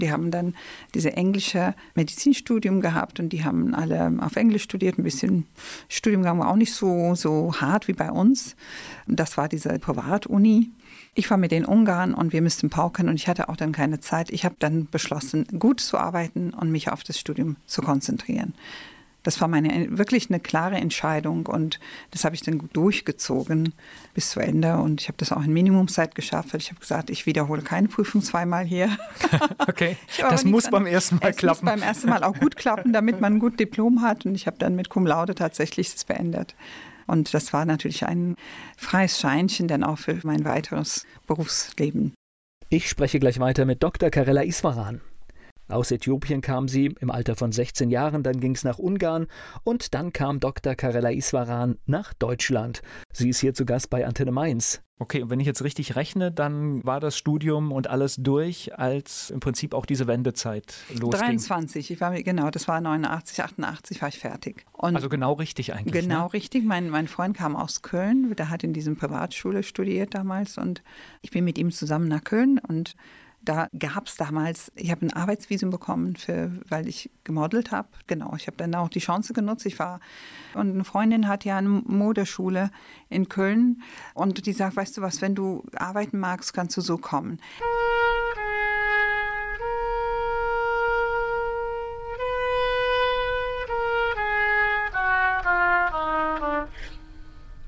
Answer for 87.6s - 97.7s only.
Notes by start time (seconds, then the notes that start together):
87.60 A#4
88.36 G#4
89.59 A#4
92.18 B4
93.68 A#4
94.15 G#4
94.93 F#4
95.43 F4
95.90 D#4
96.39 D4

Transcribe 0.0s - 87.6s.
Die haben dann diese englische Medizinstudium gehabt und die haben alle auf Englisch studiert. Ein bisschen Studiumgang war auch nicht so, so hart wie bei uns. Das war diese Privatuni. Ich war mit den Ungarn und wir müssten pauken und ich hatte auch dann keine Zeit. Ich habe dann beschlossen, gut zu arbeiten und mich auf das Studium zu konzentrieren. Das war meine wirklich eine klare Entscheidung und das habe ich dann durchgezogen bis zu Ende und ich habe das auch in Minimumszeit geschafft, weil ich habe gesagt, ich wiederhole keine Prüfung zweimal hier. okay, das muss beim ersten Mal klappen. Muss beim ersten Mal auch gut klappen, damit man ein gut Diplom hat und ich habe dann mit Cum Laude tatsächlich das beendet. Und das war natürlich ein freies Scheinchen dann auch für mein weiteres Berufsleben. Ich spreche gleich weiter mit Dr. Karella Iswaran. Aus Äthiopien kam sie im Alter von 16 Jahren, dann ging es nach Ungarn und dann kam Dr. Karella Iswaran nach Deutschland. Sie ist hier zu Gast bei Antenne Mainz. Okay, und wenn ich jetzt richtig rechne, dann war das Studium und alles durch, als im Prinzip auch diese Wendezeit losging. 23, ich war genau, das war 89, 88 war ich fertig. Und also genau richtig eigentlich. Genau ne? richtig. Mein, mein Freund kam aus Köln, der hat in diesem Privatschule studiert damals und ich bin mit ihm zusammen nach Köln und da gab es damals, ich habe ein Arbeitsvisum bekommen, für, weil ich gemodelt habe. Genau, ich habe dann auch die Chance genutzt. Ich war und eine Freundin hat ja eine Modeschule in Köln und die sagt, weißt du was, wenn du arbeiten magst, kannst du so kommen.